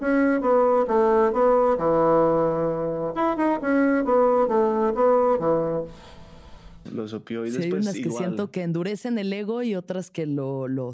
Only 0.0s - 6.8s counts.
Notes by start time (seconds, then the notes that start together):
0.00 C#4
0.40 B3
0.87 A3
1.32 B3
1.78 E3
3.15 E4
3.36 D#4
3.61 C#4
4.04 B3
4.47 A3
4.94 B3
5.39 E3